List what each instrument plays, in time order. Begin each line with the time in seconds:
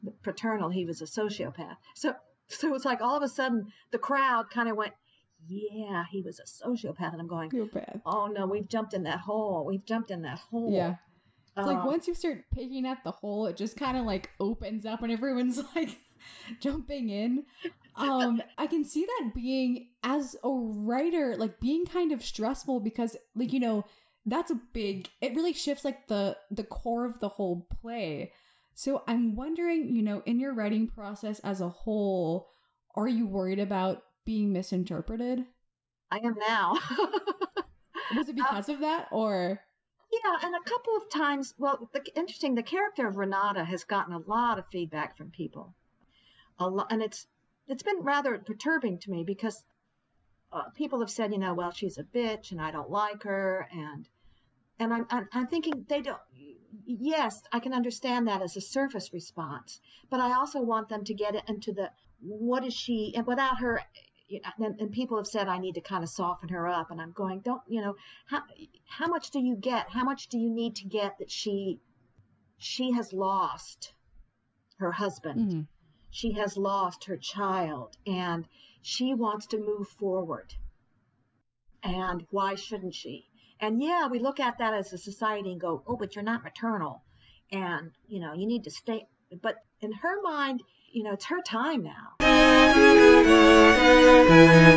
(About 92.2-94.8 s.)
92.20 cello C4, viola D#4, violin D#5 G#5
92.71 cello C#4, viola E4, violin G#4
92.99 cello B3
93.23 cello A3, violin C#5 F#5
93.74 cello B3, viola D#4, violin B4
94.28 cello E3, viola E4, violin G#5
94.51 viola D#4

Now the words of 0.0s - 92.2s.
paternal, he was a sociopath. So, so it's like all of a sudden the crowd kind of went, yeah, he was a sociopath. And I'm going, oh no, we've jumped in that hole. We've jumped in that hole. Yeah. It's like uh-huh. once you start picking at the hole, it just kind of like opens up and everyone's like jumping in. Um, I can see that being as a writer, like being kind of stressful because like, you know, that's a big it really shifts like the the core of the whole play. So I'm wondering, you know, in your writing process as a whole, are you worried about being misinterpreted? I am now. Was it because uh, of that or yeah, and a couple of times, well, the, interesting, the character of Renata has gotten a lot of feedback from people. A lot, and it's it's been rather perturbing to me because uh, people have said, you know, well, she's a bitch and I don't like her, and and I'm, I'm I'm thinking they don't. Yes, I can understand that as a surface response, but I also want them to get into the what is she, and without her you know, and, and, people have said I need to kind of soften her up, and I'm going, don't you know how how much do you get? How much do you need to get that she she has lost her husband, mm-hmm. She has lost her child, and she wants to move forward. And why shouldn't she? And yeah, we look at that as a society and go, oh, but you're not maternal, and you know you need to stay. But in her mind, you know, it's her time now.